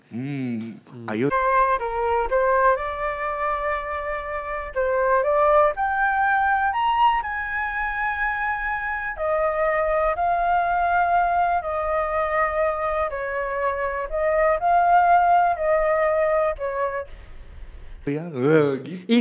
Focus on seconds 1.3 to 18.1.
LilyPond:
\new Staff \with { instrumentName = "flute" } { \time 4/4 \tempo 4 = 122 c''4 ais'4 c''4 d''4~ | d''2. c''4 | d''4 g''2 ais''4 | gis''1 |
dis''2 f''2~ | f''4 dis''2. | cis''2 dis''4 f''4~ | f''4 dis''2 cis''4 | }